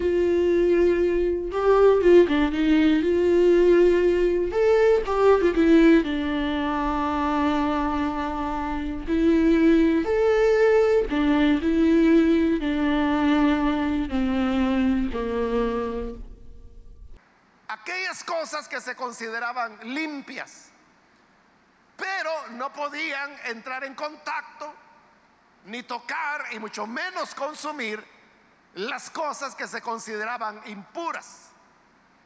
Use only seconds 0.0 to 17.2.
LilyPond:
\new Staff \with { instrumentName = "viola" } { \time 4/4 \tempo 4 = 119 f'2. g'4 | f'8 d'8 dis'4 f'2~ | f'4 a'4 g'8. f'16 e'4 | d'1~ |
d'2 e'2 | a'2 d'4 e'4~ | e'4 d'2. | c'2 ais2 | }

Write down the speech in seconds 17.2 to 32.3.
aquellas cosas que se consideraban limpias, pero no podían entrar en contacto, ni tocar, y mucho menos consumir las cosas que se consideraban impuras.